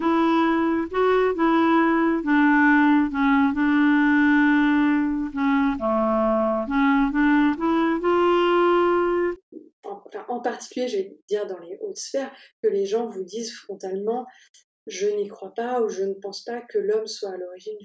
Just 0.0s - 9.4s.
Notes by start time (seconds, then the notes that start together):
0.00 E4
0.90 F#4
1.34 E4
2.23 D4
3.11 C#4
3.53 D4
5.32 C#4
5.78 A3
6.67 C#4
7.11 D4
7.57 E4
8.00 F4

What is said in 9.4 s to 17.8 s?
en, particulier, je vais dire dans les hautes sphères, que les gens vous disent frontalement je n'y crois pas ou je ne pense pas que l'homme soit à l'origine du